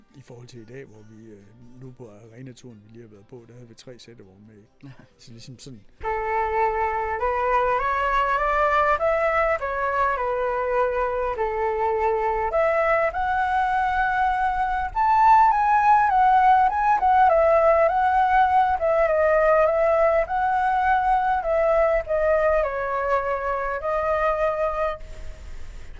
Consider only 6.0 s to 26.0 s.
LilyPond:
\new Staff \with { instrumentName = "flute" } { \time 4/4 \tempo 4 = 101 a'2 b'4 cis''4 | d''4 e''4 cis''4 b'4~ | b'4 a'2 e''4 | fis''2. a''4 |
gis''4 fis''4 gis''8 fis''8 e''4 | fis''4. e''8 dis''4 e''4 | fis''2 e''4 dis''4 | cis''2 dis''2 | }